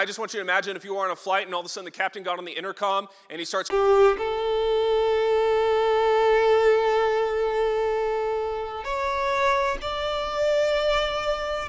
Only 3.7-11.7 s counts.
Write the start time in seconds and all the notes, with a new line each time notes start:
3.70 G4
4.17 A4
8.84 C#5
9.81 D5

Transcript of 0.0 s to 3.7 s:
just want you to imagine if you were on a flight and all of a sudden the captain got on the intercom and he starts